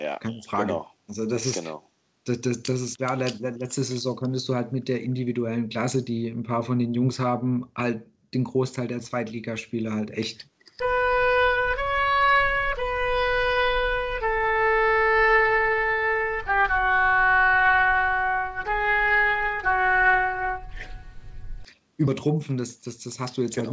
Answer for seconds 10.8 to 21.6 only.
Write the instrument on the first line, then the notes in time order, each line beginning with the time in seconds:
oboe
10.80 B4
11.77 C#5
12.77 B4
14.21 A4
16.46 G4
16.68 F#4
18.65 G#4
19.63 F#4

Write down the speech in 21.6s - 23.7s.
übertrumpfen. Das, das, das hast du jetzt halt genau.